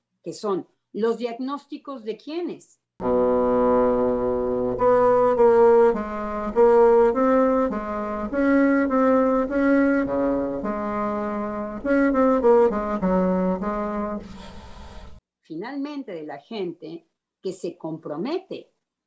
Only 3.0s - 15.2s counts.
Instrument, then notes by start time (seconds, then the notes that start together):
bassoon
3.00 B2
4.78 B3
5.36 A#3
5.93 G#3
6.54 A#3
7.13 C4
7.70 G#3
8.31 C#4
8.88 C4
9.49 C#4
10.06 C#3
10.62 G#3
11.83 C#4
12.12 C4
12.41 A#3
12.69 G#3
13.00 F#3
13.60 G#3